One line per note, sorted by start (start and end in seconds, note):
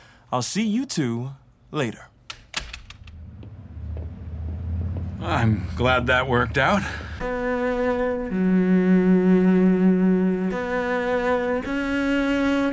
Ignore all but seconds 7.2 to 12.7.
7.20 8.30 B3
8.30 10.51 F#3
10.51 11.62 B3
11.65 12.73 C#4